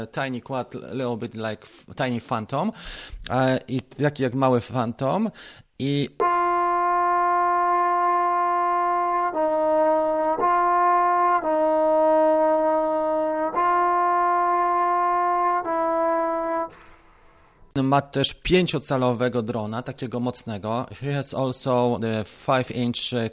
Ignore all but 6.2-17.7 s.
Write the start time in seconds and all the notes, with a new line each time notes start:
6.20 F4
9.33 D#4
10.40 F4
11.42 D#4
13.54 F4
15.64 E4